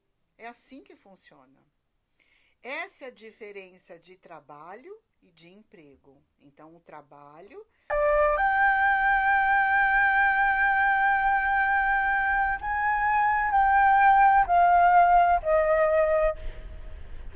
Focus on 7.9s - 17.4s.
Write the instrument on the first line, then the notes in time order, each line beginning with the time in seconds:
flute
7.90 D5
8.37 G5
12.60 G#5
13.51 G5
14.46 F5
15.42 D#5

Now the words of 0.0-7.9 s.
É assim que funciona. Essa é a diferença de trabalho e de emprego. Então, o trabalho,